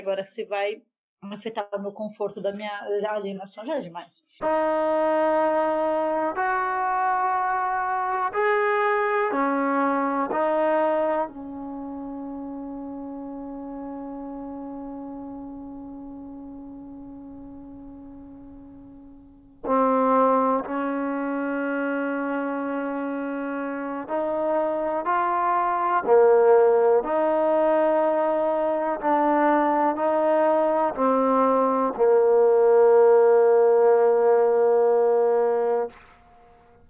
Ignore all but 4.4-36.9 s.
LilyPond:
\new Staff \with { instrumentName = "trombone" } { \time 4/4 \tempo 4 = 61 dis'2 fis'2 | gis'4 cis'4 dis'4 cis'4~ | cis'1~ | cis'2.~ cis'8 c'8~ |
c'8 cis'2.~ cis'8 | dis'4 f'4 ais4 dis'4~ | dis'4 d'4 dis'4 c'4 | ais1 | }